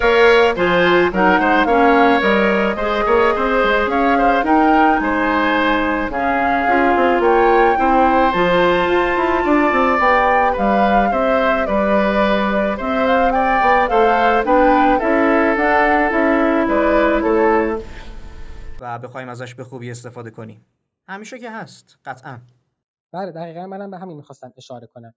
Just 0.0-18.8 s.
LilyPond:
<<
  \new Staff \with { instrumentName = "flute" } { \time 4/4 \tempo 4 = 108 f''4 gis''4 fis''4 f''4 | dis''2. f''4 | g''4 gis''2 f''4~ | f''4 g''2 a''4~ |
a''2 g''4 f''4 | e''4 d''2 e''8 f''8 | g''4 f''4 g''4 e''4 | fis''4 e''4 d''4 cis''4 | }
  \new Staff \with { instrumentName = "oboe" } { \time 4/4 cis''4 c''4 ais'8 c''8 cis''4~ | cis''4 c''8 cis''8 c''4 cis''8 c''8 | ais'4 c''2 gis'4~ | gis'4 cis''4 c''2~ |
c''4 d''2 b'4 | c''4 b'2 c''4 | d''4 c''4 b'4 a'4~ | a'2 b'4 a'4 | }
  \new Staff \with { instrumentName = "clarinet" } { \time 4/4 ais'4 f'4 dis'4 cis'4 | ais'4 gis'2. | dis'2. cis'4 | f'2 e'4 f'4~ |
f'2 g'2~ | g'1~ | g'4 a'4 d'4 e'4 | d'4 e'2. | }
  \new Staff \with { instrumentName = "bassoon" } { \time 4/4 ais4 f4 fis8 gis8 ais4 | g4 gis8 ais8 c'8 gis8 cis'4 | dis'4 gis2 cis4 | cis'8 c'8 ais4 c'4 f4 |
f'8 e'8 d'8 c'8 b4 g4 | c'4 g2 c'4~ | c'8 b8 a4 b4 cis'4 | d'4 cis'4 gis4 a4 | }
>>